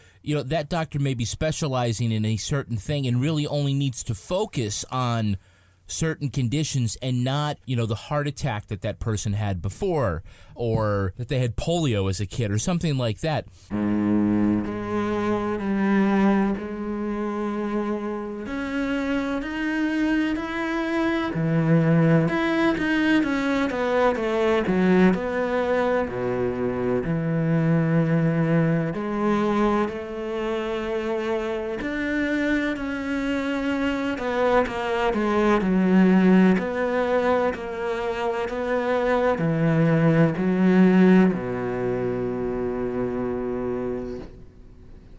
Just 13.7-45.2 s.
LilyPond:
\new Staff \with { instrumentName = "cello" } { \time 4/4 \tempo 4 = 63 gis,4 gis4 g4 gis4~ | gis4 cis'4 dis'4 e'4 | e4 e'8 dis'8 cis'8 b8 a8 fis8 | b4 b,4 e2 |
gis4 a2 d'4 | cis'4. b8 ais8 gis8 fis4 | b4 ais4 b4 e4 | fis4 b,2. | }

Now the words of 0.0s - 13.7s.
you know, that doctor may be specializing in a certain thing and really only needs to focus on certain conditions and not, you know, the heart attack that that person had before or that they had polio as a kid or something like that.